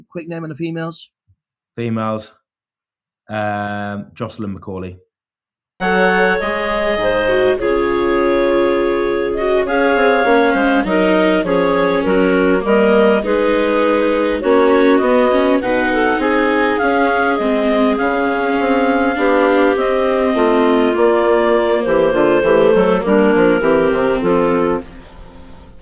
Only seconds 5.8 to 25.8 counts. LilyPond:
<<
  \new Staff \with { instrumentName = "clarinet" } { \time 4/4 \tempo 4 = 101 fis''4 dis''2 cis''4~ | cis''2 dis''8 f''4.~ | f''8 dis''4 cis''4 ais'4 dis''8~ | dis''8 b'2 cis''4 dis''8~ |
dis''8 fis''4 gis''4 f''4 dis''8~ | dis''8 f''2. dis''8~ | dis''4. d''4. c''4~ | c''4 ais'2 a'4 | }
  \new Staff \with { instrumentName = "clarinet" } { \time 4/4 cis''2 c''4 gis'4~ | gis'2~ gis'8 cis''4. | c''8 ais'4 gis'4 fis'4 ais'8~ | ais'8 gis'2 fis'4.~ |
fis'8 b'8 a'8 gis'2~ gis'8~ | gis'2~ gis'8 g'4.~ | g'8 f'2~ f'8 g'8 f'8 | g'8 a'8 d'4 g'4 f'4 | }
  \new Staff \with { instrumentName = "viola" } { \time 4/4 a'4 gis'4. fis'8 f'4~ | f'2 fis'8 gis'4 cis'8~ | cis'8 dis'4 cis'2 ais8~ | ais8 dis'2 cis'4 b8 |
cis'8 dis'2 cis'4 c'8~ | c'8 cis'2 d'4 c'8~ | c'4. ais2~ ais8 | a4 ais4 c'2 | }
  \new Staff \with { instrumentName = "bassoon" } { \time 4/4 fis4 gis4 gis,4 cis4~ | cis2~ cis8 cis'8 c'8 ais8 | gis8 fis4 f4 fis4 g8~ | g8 gis2 ais4 b8~ |
b8 b,4 c'4 cis'4 gis8~ | gis8 cis4 c'4 b4 c'8~ | c'8 a4 ais4. e8 d8 | e8 fis8 g8 f8 e8 c8 f4 | }
>>